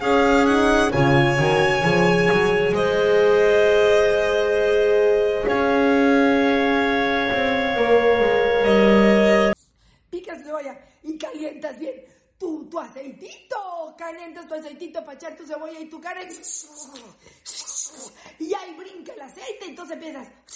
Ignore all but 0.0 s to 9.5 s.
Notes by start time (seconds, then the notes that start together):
0.00 C#4 G#4 F5
0.45 D#4 F#5
0.92 C#3 F4 C#5 G#5
1.38 D#3 F#4
1.82 F3 G#4
2.31 F#3
2.72 G#3 C5 D#5
5.46 C#4 C#5 F5
7.31 C4
7.75 A#3 A#4
8.20 G#3
8.64 G3 D#5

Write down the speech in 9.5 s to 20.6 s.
Picas cebolla y calientas bien tu, tu aceitito. Calientas tu aceitito para echar tu cebolla y tu carne. Y ahí brinca el aceite, entonces empiezas.